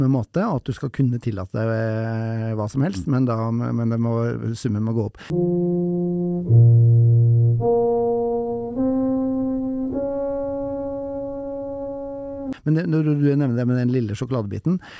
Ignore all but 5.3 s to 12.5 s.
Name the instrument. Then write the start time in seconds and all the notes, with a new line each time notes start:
tuba
5.30 F3
6.47 A#2
7.60 A#3
8.75 C4
9.93 C#4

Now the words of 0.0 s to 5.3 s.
med måte, og at du skal kunne tillate deg eh, hva som helst, men, da, men det må, summen må gå opp.